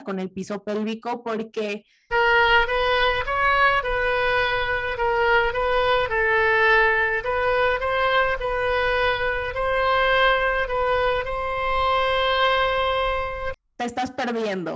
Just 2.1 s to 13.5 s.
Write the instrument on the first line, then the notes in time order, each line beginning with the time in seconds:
oboe
2.11 A#4
2.67 B4
3.26 C#5
3.83 B4
4.97 A#4
5.53 B4
6.09 A4
7.24 B4
7.80 C5
8.40 B4
9.54 C5
10.67 B4
11.25 C5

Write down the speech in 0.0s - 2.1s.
con el piso pélvico porque